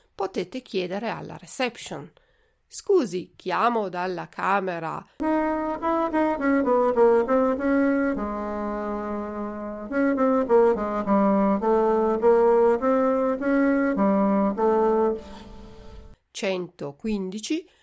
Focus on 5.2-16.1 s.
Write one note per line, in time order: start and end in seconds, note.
5.20 5.78 D#4
5.81 6.10 E4
6.11 6.38 D#4
6.38 6.63 C#4
6.63 6.92 B3
6.94 7.24 A#3
7.27 7.56 C4
7.58 8.15 C#4
8.15 9.89 G#3
9.89 10.15 C#4
10.15 10.45 C4
10.48 10.75 A#3
10.75 11.04 G#3
11.05 11.60 G3
11.60 12.18 A3
12.21 12.79 A#3
12.79 13.37 C4
13.40 13.95 C#4
13.95 14.54 G3
14.56 15.14 A3